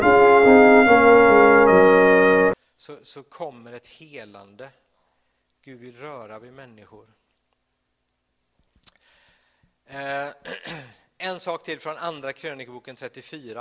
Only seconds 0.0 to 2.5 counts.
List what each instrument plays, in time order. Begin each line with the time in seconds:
0.00 tuba C#4, trombone F4, horn G#4, trumpet F5
0.44 tuba C4, trombone D#4
0.85 tuba A#3, trombone C#4, horn A#4
1.27 tuba G#3
1.66 tuba F#3, trumpet D#5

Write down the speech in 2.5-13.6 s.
så, så kommer ett helande. Gud vill röra vid människor. Eh, en sak till från Andra krönikboken 34.